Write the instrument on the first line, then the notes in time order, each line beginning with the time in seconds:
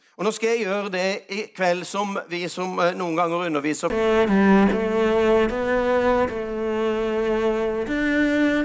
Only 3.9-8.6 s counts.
cello
3.90 A3
4.28 G3
4.72 A3
5.49 B3
6.28 A3
7.87 D4